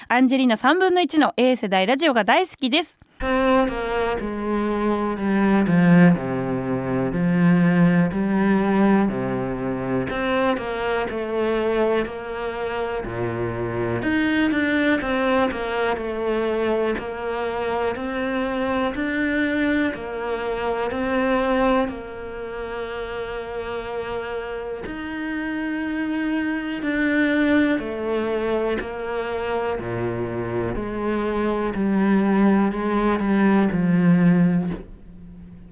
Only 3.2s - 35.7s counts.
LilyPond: \new Staff \with { instrumentName = "cello" } { \time 4/4 \tempo 4 = 61 c'8 ais8 gis4 g8 f8 c4 | f4 g4 c4 c'8 ais8 | a4 ais4 ais,4 dis'8 d'8 | c'8 ais8 a4 ais4 c'4 |
d'4 ais4 c'4 ais4~ | ais2 dis'2 | d'4 a4 ais4 ais,4 | gis4 g4 gis8 g8 f4 | }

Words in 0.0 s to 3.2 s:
アンジェリーナ3分の1の A 世代ラジオが大好きです。